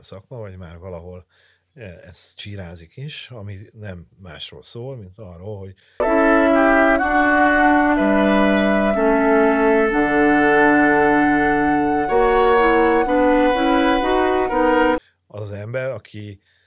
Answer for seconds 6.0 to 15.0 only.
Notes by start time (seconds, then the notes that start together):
6.00 C#4 E4 A4 E5
6.54 G4
6.98 D4 F#4 F#5
7.95 G3 B4 E5
8.93 A3 C#4 A4
9.90 D3 D4 F#5
12.07 A#3 F#4 C#5
12.58 E4
13.05 B3 D4 B4
13.52 C#4 E4
14.01 D#4 F#4
14.48 B3 D#4 A#4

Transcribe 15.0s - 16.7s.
az az ember, aki